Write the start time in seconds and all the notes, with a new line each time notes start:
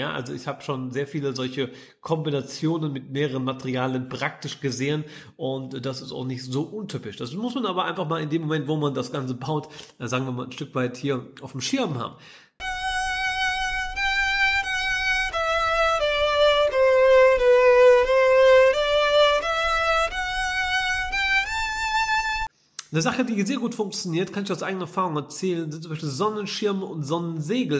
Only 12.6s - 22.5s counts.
12.60 F#5
13.95 G5
14.63 F#5
15.32 E5
16.00 D5
16.71 C5
17.38 B4
18.05 C5
18.73 D5
19.42 E5
20.10 F#5
21.11 G5
21.45 A5